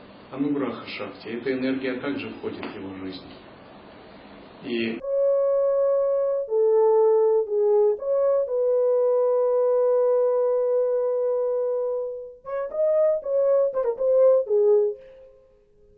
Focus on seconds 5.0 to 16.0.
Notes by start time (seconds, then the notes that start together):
5.00 C#5
6.48 A4
7.46 G#4
7.98 C#5
8.47 B4
12.44 C#5
12.71 D#5
13.22 C#5
13.73 C5
13.84 A#4
13.97 C5
14.46 G#4